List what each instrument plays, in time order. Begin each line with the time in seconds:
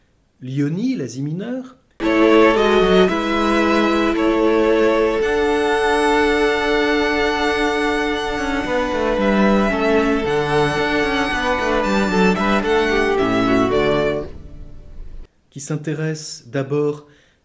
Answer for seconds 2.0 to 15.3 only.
2.00 cello A3, viola E4, violin A4 C#5
2.55 cello G#3, viola F#4, violin D#5
2.81 cello F#3
3.08 cello G#3, viola E4, violin B4 E5
4.13 cello A3, violin A4 C#5
5.20 cello D4, viola D4, violin F#5
8.38 cello C#4
8.65 cello B3, violin B4
8.92 cello A3
9.17 cello G3, violin E5
9.68 cello A3, viola C#4, violin A4
10.25 cello D3, viola D4, violin F#5
10.77 cello D4
11.03 cello C#4
11.31 cello B3, violin B4
11.59 cello A3
11.82 cello G3, violin A5
12.08 cello F#3, violin A4
12.35 cello G3, violin B4 E5
12.62 cello A3, violin A4 F#5
12.89 violin G4
13.17 cello A2, viola C#4, violin E5
13.46 violin F#4
13.69 cello D3, viola A3, violin D5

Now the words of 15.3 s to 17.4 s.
qui s'intéresse d'abord